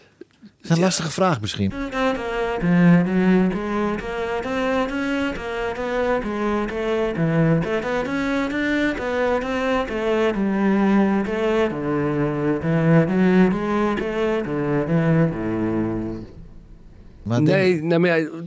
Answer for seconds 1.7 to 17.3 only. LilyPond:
\new Staff \with { instrumentName = "cello" } { \time 4/4 \tempo 4 = 132 cis'8 c'8 ais4 f4 fis4 | gis4 ais4 c'4 cis'4 | ais4 b4 gis4 a4 | e4 a8 b8 cis'4 d'4 |
b4 c'4 a4 g4~ | g4 a4 d2 | e4 fis4 gis4 a4 | d4 e4 a,2 | }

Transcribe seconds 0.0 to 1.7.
Dat is een lastige vraag misschien.